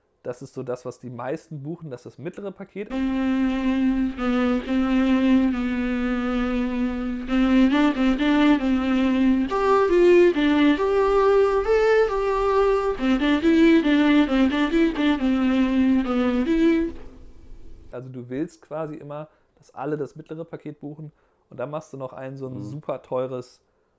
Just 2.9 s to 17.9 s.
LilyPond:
\new Staff \with { instrumentName = "viola" } { \time 4/4 \tempo 4 = 137 c'2. b4 | c'2 b2~ | b2 c'4 d'8 c'8 | d'4 c'2 g'4 |
f'4 d'4 g'2 | a'4 g'2 c'8 d'8 | e'4 d'4 c'8 d'8 e'8 d'8 | c'2 b4 e'4 | }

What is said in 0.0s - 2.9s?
das ist so das, was die meisten buchen, das ist das mittlere Paket.